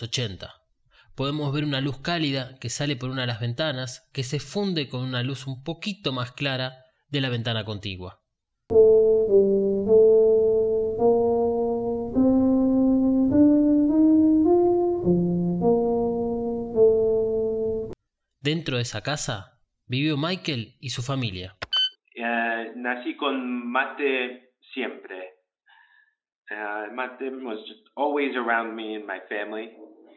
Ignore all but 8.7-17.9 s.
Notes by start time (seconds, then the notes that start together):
8.70 A3
9.28 G3
9.85 A3
10.98 A#3
12.15 C4
13.30 D4
13.88 D#4
14.45 F4
15.04 F3
15.61 A#3
16.73 A3